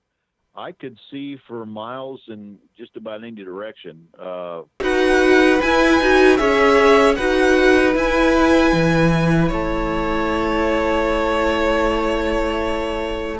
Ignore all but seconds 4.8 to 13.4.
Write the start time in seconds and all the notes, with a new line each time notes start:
4.80 D#4 F#4 B4 F#5
5.61 E4 G#5
6.00 D#4 F#4
6.36 C#4 G#4 C#5 E5
7.15 D#4 F#4 B4 F#5
7.93 E4 G#5
8.72 E3
9.48 A3 C#5 A5